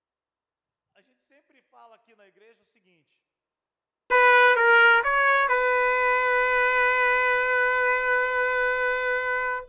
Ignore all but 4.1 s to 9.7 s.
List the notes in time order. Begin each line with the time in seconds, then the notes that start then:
4.10 B4
4.56 A#4
5.03 C#5
5.48 B4